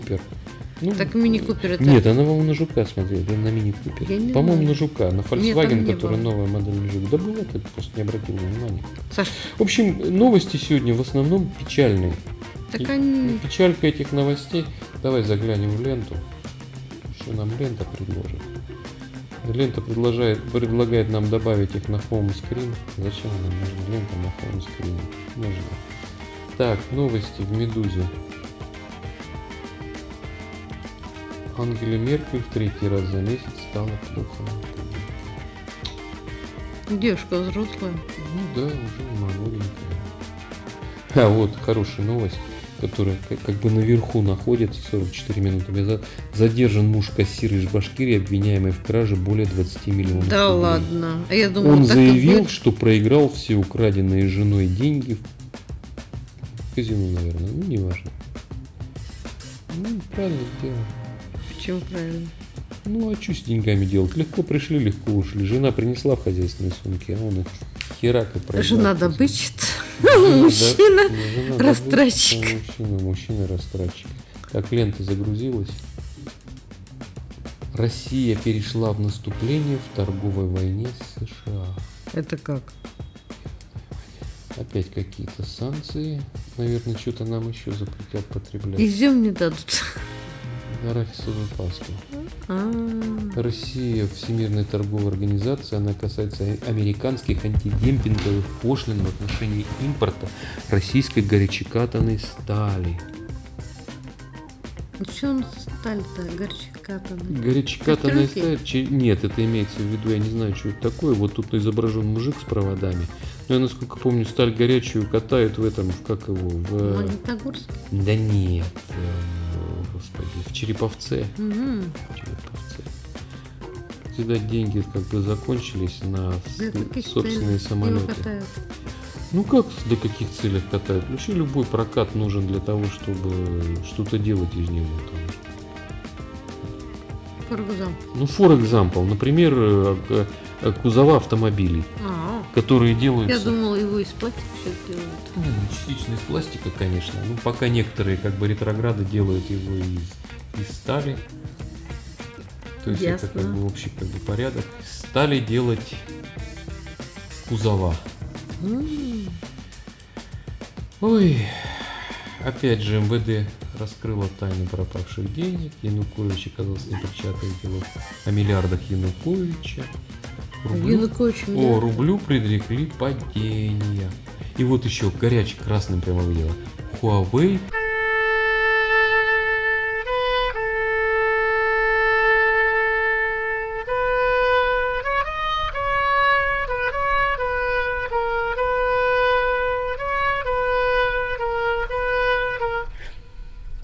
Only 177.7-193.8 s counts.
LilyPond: \new Staff \with { instrumentName = "oboe" } { \time 4/4 \tempo 4 = 127 a'1~ | a'4 b'4 a'2~ | a'1~ | a'4 b'2~ b'8 cis''8 |
dis''4 cis''2 b'8 cis''8~ | cis''8 b'4. ais'4 b'4~ | b'2 cis''4 b'4~ | b'4 ais'4 b'4. ais'8 | }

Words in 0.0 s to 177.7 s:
Купер. Ну, Так мини-купер это... Нет, она, по-моему, на жука смотрела, да, на мини Купер. Я не По-моему, на жука, на Нет, Volkswagen, не который было. новая модель жук. Да была, ты просто не обратил внимания. Саш, В общем, новости сегодня в основном печальные. так они... Печалька этих новостей. Давай заглянем в ленту. Что нам лента предложит? Лента предложает, предлагает нам добавить их на home screen. Зачем нам нужна лента на home screen? Нужно. Так, новости в Медузе. Ангеле Меркель в третий раз за месяц стало плохо. Девушка взрослая. Ну да, уже не молоденькая. А вот хорошая новость. Которая как, бы наверху находится 44 минуты назад, задержан муж кассира из Башкирии, обвиняемый в краже более 20 миллионов Да рублей. ладно. А я думала, Он заявил, что проиграл все украденные женой деньги в казино, наверное, ну неважно. Ну, правильно сделал. Почему правильно? Ну, а что с деньгами делать? Легко пришли, легко ушли. Жена принесла в хозяйственной сумке, а он их херак и проиграл. Жена в Мужчина растратчик. Мужчина, мужчина растратчик. Так, лента загрузилась. Россия перешла в наступление в торговой войне с США. Это как? Опять какие-то санкции. Наверное, что-то нам еще запретят потреблять. Изюм не дадут. Арахисовую пасту. А, Россия, Всемирная торговая организация, она касается американских антидемпинговых пошлин в отношении импорта российской горячекатанной стали. ну что он сталь-то? Горячекатанная Кастрюльки? сталь? Нет, это имеется в виду, я не знаю, что это такое. Вот тут изображен мужик с проводами. Но я, насколько помню, сталь горячую катают в этом, как его, в... Магнитогорск? Да нет, э, в Череповце. Мгм. Череповце. Видать, деньги как бы закончились на собственные целей самолеты. Ну как для каких целей катают? Вообще любой прокат нужен для того, чтобы что-то делать из него. Там. Ну, for example, например, э, э, кузова автомобилей, А, которые делаются... я думал, его из пластика все делают. Ну, частично из пластика, конечно. Ну, пока некоторые как бы ретрограды делают его из, из стали. То есть это Ясно. как бы общий как бы порядок. Стали делать кузова. М, Ой, опять же МВД раскрыла тайну пропавших денег. Янукович оказался непричастным к делу о миллиардах Януковича. Рублю- Янукович О, рублю предрекли падение. И вот еще горячий красным прямо выделила. Huawei